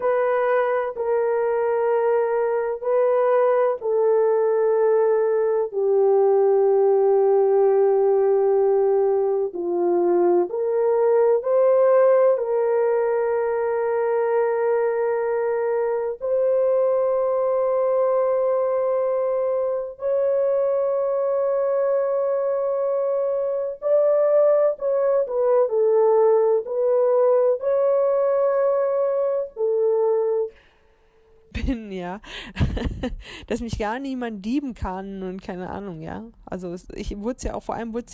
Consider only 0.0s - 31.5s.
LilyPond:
\new Staff \with { instrumentName = "horn" } { \time 4/4 \tempo 4 = 63 b'4 ais'2 b'4 | a'2 g'2~ | g'2 f'4 ais'4 | c''4 ais'2.~ |
ais'4 c''2.~ | c''4 cis''2.~ | cis''4 d''4 cis''8 b'8 a'4 | b'4 cis''2 a'4 | }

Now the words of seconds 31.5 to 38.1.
bin, ja. Dass mich gar niemand lieben kann und keine Ahnung, ja. Also ich wurde ja auch, vor allem wurde es